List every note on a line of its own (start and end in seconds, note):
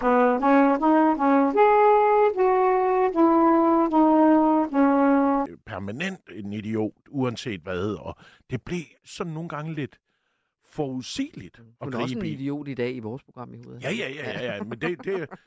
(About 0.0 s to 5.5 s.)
0.01 0.39 B3
0.39 0.78 C#4
0.78 1.16 D#4
1.16 1.53 C#4
1.53 2.31 G#4
2.32 3.10 F#4
3.11 3.88 E4
3.88 4.66 D#4
4.68 5.46 C#4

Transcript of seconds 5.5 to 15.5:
permanent en idiot, uanset hvad. Og det blev sådan nogle gange lidt forudsigeligt at Hun er også en idiot i dag i vores program i hovedet. Ja, ja, ja, ja, ja. men det, det, det,